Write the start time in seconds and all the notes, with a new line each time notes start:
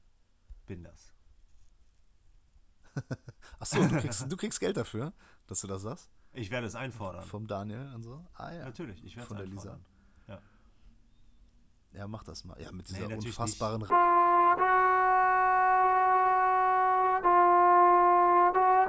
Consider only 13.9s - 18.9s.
13.90 F4
14.58 F#4
17.23 F4
18.54 F#4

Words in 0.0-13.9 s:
bin das. Achso, du kriegst, du kriegst Geld dafür, dass du das sagst? Ich werde es einfordern. Vom Daniel und so? Ah ja. Natürlich, ich werde es einfordern. Lisa. Ja. Ja, mach das mal. Ja, mit dieser nee, unfassbaren nicht.